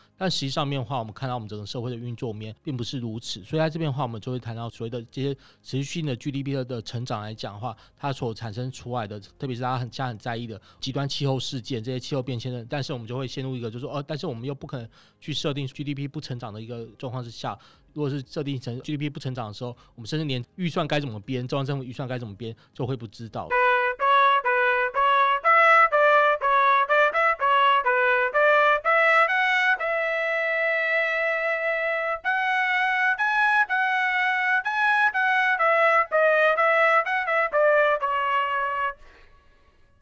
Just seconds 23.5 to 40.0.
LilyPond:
\new Staff \with { instrumentName = "trumpet" } { \time 4/4 \tempo 4 = 124 b'4 cis''4 b'4 cis''4 | e''4 d''4 cis''4 d''8 e''8 | cis''4 b'4 d''4 e''4 | fis''4 e''2.~ |
e''2 fis''2 | gis''4 fis''2 gis''4 | fis''4 e''4 dis''4 e''4 | fis''8 e''8 d''4 cis''2 | }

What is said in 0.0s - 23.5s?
但实际上面的话，我们看到我们整个社会的运作面并不是如此，所以。在这边的话，我们就会谈到所谓的这些持续性的 GDP 的成长来讲的话，它所产生出来的，特别是大家很现在很在意的极端气候事件，这些气候变迁的，但是我们就会陷入一个，就是说，哦，但是我们又不可能 去设定 GDP 不成长的一个状况之下。如果是设定成 GDP 不成长的时候，我们甚至连预算该怎么编，中央政府预算该怎么编，就会不知道。